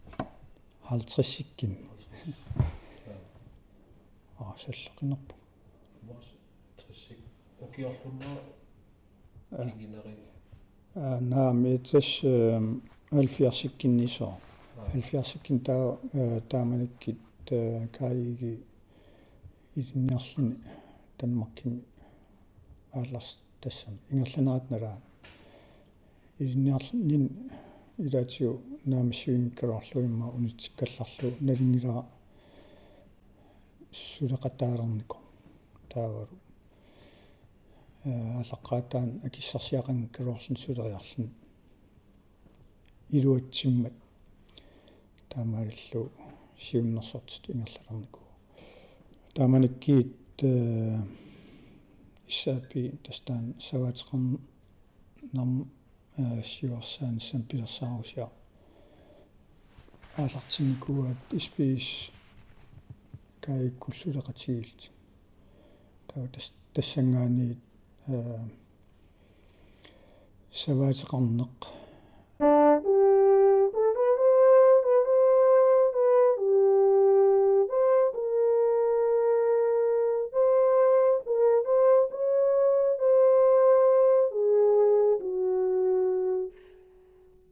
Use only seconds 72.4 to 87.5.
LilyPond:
\new Staff \with { instrumentName = "horn" } { \time 4/4 \tempo 4 = 136 d'4 g'2 a'8 b'8 | c''4. b'8 c''2 | b'4 g'2. | c''4 ais'2.~ |
ais'2 c''2 | ais'4 c''4 cis''2 | c''2. gis'4~ | gis'4 fis'2. | }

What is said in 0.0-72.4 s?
50-сиккин аа саллақинерпу мос трissik ukiorlunnerا kingинери аа наами тас 70-сиккиннисоо 70-сиккин таа тааманиккит каиги илинниарлуни таммаркими аалларс тассам ингерланаат налаа илинниарлнин илаатиу наамиссуингкаларлуимма унитиккалларлу налингилаа сулеқатаалернико таавару э алаққаатаан акиссарсиақангкалуарлун сулериарлун илуатсиммат таамааллу сиуннерсортит ингерлалернику тааманиккиит э исаапи тастаан саваатеқарн нам сиуарсаан сан пилерсаарусиа аалартинникуат испис каиккулсулеқатигилти таа тас тассангаани э саваатеқарнеқ